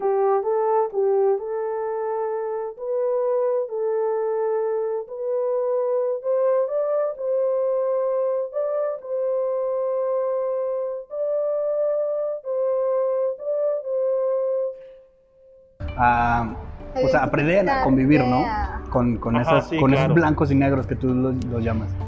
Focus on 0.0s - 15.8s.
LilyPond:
\new Staff \with { instrumentName = "horn" } { \time 4/4 \tempo 4 = 130 g'4 a'4 g'4 a'4~ | a'2 b'2 | a'2. b'4~ | b'4. c''4 d''4 c''8~ |
c''2~ c''8 d''4 c''8~ | c''1 | d''2. c''4~ | c''4 d''4 c''2 | }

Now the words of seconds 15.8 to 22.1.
a, pues, a aprender a convivir, ¿no? Con, con, Ajá, esas, sí, con esos blancos y negros que tú los, los llamas.